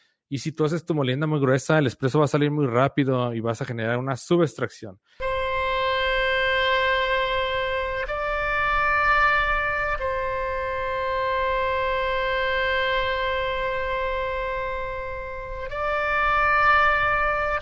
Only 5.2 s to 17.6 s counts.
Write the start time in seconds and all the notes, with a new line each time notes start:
5.20 C5
8.07 D5
9.99 C5
15.69 D5